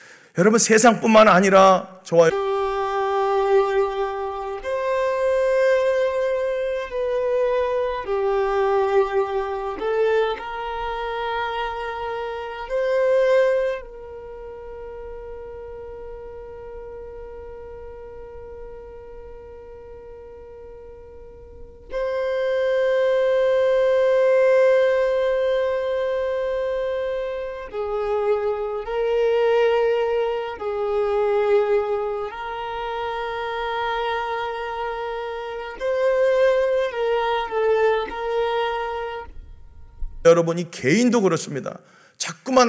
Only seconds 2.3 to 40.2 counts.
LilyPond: \new Staff \with { instrumentName = "violin" } { \time 4/4 \tempo 4 = 52 g'2 c''2 | b'4 g'4. a'8 ais'4~ | ais'4 c''4 ais'2~ | ais'1~ |
ais'4 c''2.~ | c''2 gis'4 ais'4~ | ais'8 gis'4. ais'2~ | ais'4 c''4 ais'8 a'8 ais'4 | }